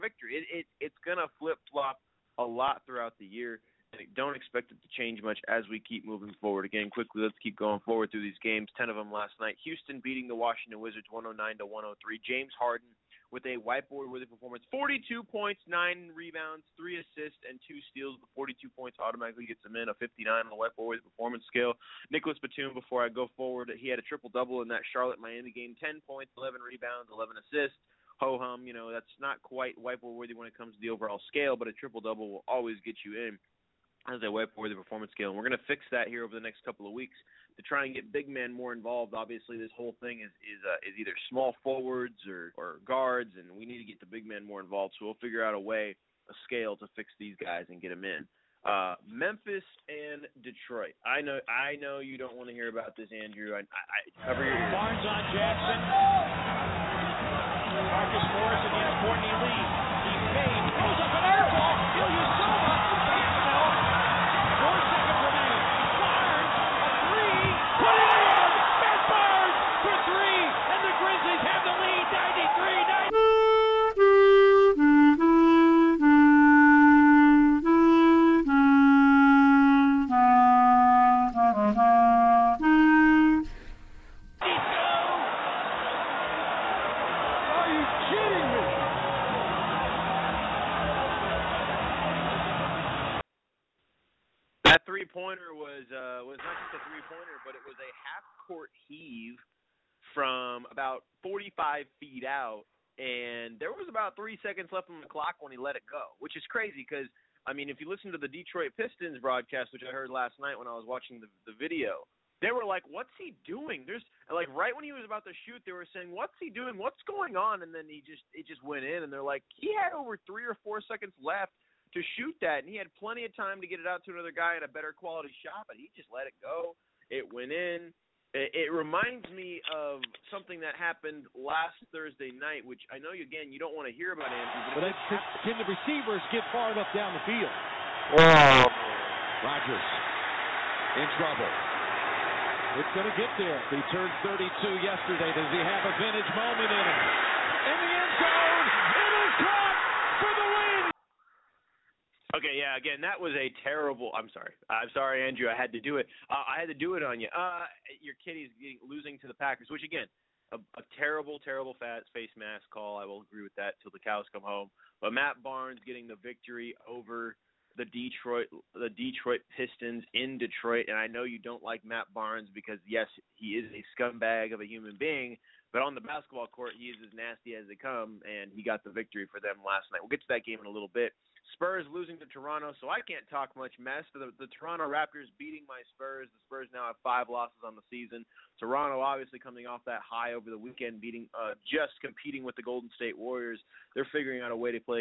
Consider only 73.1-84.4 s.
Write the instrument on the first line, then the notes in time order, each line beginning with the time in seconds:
clarinet
73.10 A4
73.96 G4
74.75 D4
75.17 E4
75.98 D4
77.62 E4
78.44 C#4
80.08 B3
81.33 A#3
81.52 G#3
81.74 A#3
82.59 D#4